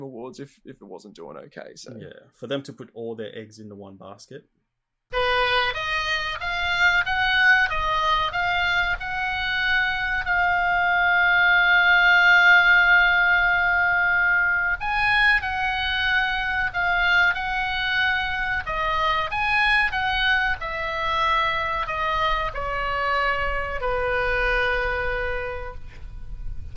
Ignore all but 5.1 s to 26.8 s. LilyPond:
\new Staff \with { instrumentName = "oboe" } { \time 4/4 \tempo 4 = 93 b'4 dis''4 f''4 fis''4 | dis''4 f''4 fis''2 | f''1~ | f''2. gis''4 |
fis''2 f''4 fis''4~ | fis''4 dis''4 gis''4 fis''4 | e''2 dis''4 cis''4~ | cis''4 b'2. | }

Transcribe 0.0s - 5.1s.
Awards if if it wasn't doing okay. So yeah, for them to put all their eggs into one basket